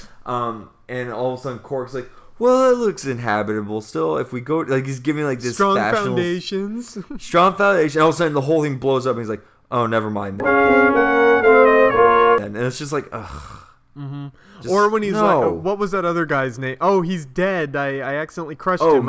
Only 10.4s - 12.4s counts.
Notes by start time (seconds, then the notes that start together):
10.40 C#4 G#4 F5
10.67 C4
10.92 A#3 A#4 F#5
11.41 A3 C4 C5 F5
11.65 D#5
11.90 A#3 F4 A#4 C#5